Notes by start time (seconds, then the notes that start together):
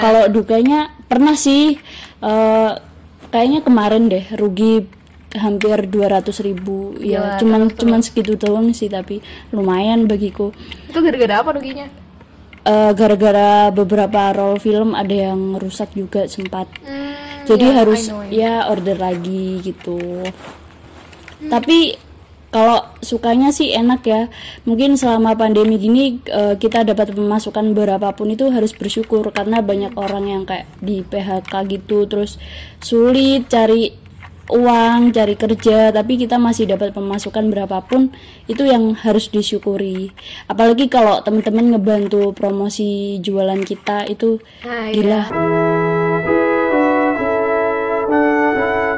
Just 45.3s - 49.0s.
45.30 E3 E4 G#4 E5
46.22 E4 G#4 B4
46.69 D4 F#4
47.15 C#4 E4 A4
48.06 D4 F#5
48.55 C#4 E4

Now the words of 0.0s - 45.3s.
kalau dukanya pernah sih eh, kayaknya kemarin deh rugi hampir 200 ribu Gila, ya cuman cuman segitu doang sih tapi lumayan bagiku itu gara-gara apa ruginya? Eh, gara-gara beberapa role film ada yang rusak juga sempat. Hmm, jadi ya, harus ya order lagi gitu. Tapi kalau sukanya sih enak ya. Mungkin selama pandemi gini eh, kita dapat pemasukan berapapun itu harus bersyukur karena banyak orang yang kayak di PHK gitu terus sulit cari uang cari kerja tapi kita masih dapat pemasukan berapapun itu yang harus disyukuri apalagi kalau teman-teman ngebantu promosi jualan kita itu Nah, gila iya.